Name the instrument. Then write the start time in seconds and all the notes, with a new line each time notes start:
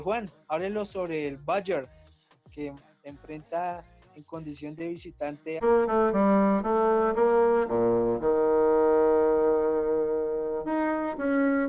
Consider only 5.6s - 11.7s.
bassoon
5.61 A#3
5.87 A3
6.12 G3
6.62 A3
7.15 A#3
7.67 A#2
8.20 D#3
10.64 D#4
11.17 C#4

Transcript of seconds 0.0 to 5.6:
Juan, háblelo sobre el Bayern que enfrenta en condición de visitante